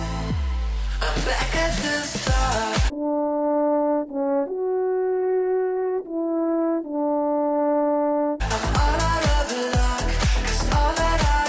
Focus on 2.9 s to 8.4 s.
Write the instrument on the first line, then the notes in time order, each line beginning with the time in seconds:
horn
2.90 D4
4.08 C#4
4.46 F#4
6.05 E4
6.83 D4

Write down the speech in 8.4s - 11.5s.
I'm all out of luck. Cause all that I